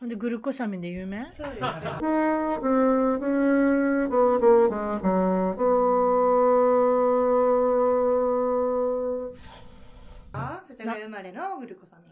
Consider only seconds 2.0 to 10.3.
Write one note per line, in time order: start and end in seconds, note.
2.00 2.60 D#4
2.61 3.19 C4
3.19 4.09 C#4
4.09 4.39 B3
4.40 4.69 A#3
4.69 4.99 G#3
5.02 5.56 F#3
5.56 9.31 B3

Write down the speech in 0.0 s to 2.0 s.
ほんで、グルコサミンで有名？そうですよ。